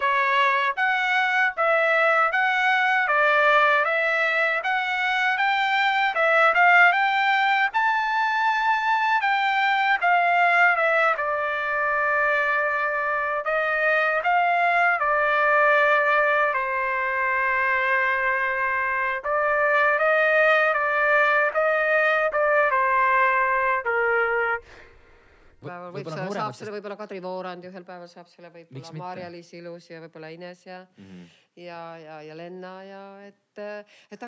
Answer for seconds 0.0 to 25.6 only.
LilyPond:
\new Staff \with { instrumentName = "trumpet" } { \time 4/4 \tempo 4 = 78 cis''4 fis''4 e''4 fis''4 | d''4 e''4 fis''4 g''4 | e''8 f''8 g''4 a''2 | g''4 f''4 e''8 d''4.~ |
d''4. dis''4 f''4 d''8~ | d''4. c''2~ c''8~ | c''4 d''4 dis''4 d''4 | dis''4 d''8 c''4. ais'4 | }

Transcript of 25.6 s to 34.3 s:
Võ- päeval võib, võib-olla saab noorematest- selle võib-olla Kadri Voorand ja ühel päeval saab selle võib-olla? Maarja-Liis Ilus ja võib-olla Ines ja mm. -hmm. ja, ja, ja Lenna ja et, et